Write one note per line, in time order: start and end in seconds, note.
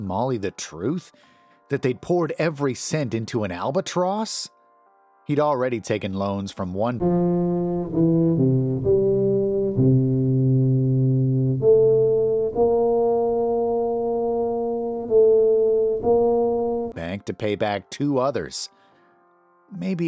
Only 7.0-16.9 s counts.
7.00 7.91 F3
7.92 8.37 E3
8.37 8.83 C3
8.84 9.76 G3
9.77 11.60 C3
11.60 12.52 A3
12.55 15.08 A#3
15.08 16.00 A3
16.02 16.92 A#3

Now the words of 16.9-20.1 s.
bank to pay back two others. Maybe